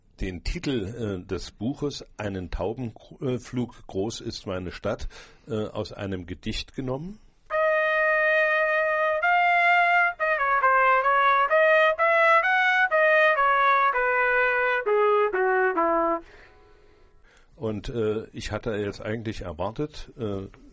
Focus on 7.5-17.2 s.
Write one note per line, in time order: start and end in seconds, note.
7.50 9.21 D#5
9.21 10.13 F5
10.19 10.38 D#5
10.38 10.61 C#5
10.61 11.02 C5
11.02 11.48 C#5
11.49 11.95 D#5
11.98 12.42 E5
12.42 12.88 F#5
12.90 13.35 D#5
13.35 13.92 C#5
13.93 14.85 B4
14.86 15.32 G#4
15.33 15.76 F#4
15.76 16.21 E4